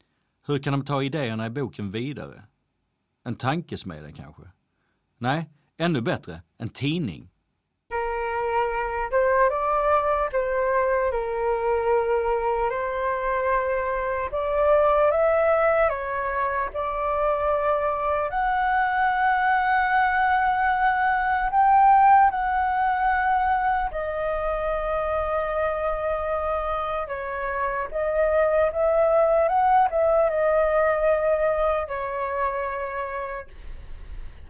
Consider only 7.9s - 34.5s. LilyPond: \new Staff \with { instrumentName = "flute" } { \time 4/4 \tempo 4 = 75 ais'4. c''8 d''4 c''4 | ais'2 c''2 | d''4 e''4 cis''4 d''4~ | d''4 fis''2.~ |
fis''4 g''4 fis''2 | dis''1 | cis''4 dis''4 e''4 fis''8 e''8 | dis''2 cis''2 | }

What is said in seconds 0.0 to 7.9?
Hur kan de ta idéerna i boken vidare? En tankesmedja kanske? Nej, ännu bättre, en tidning.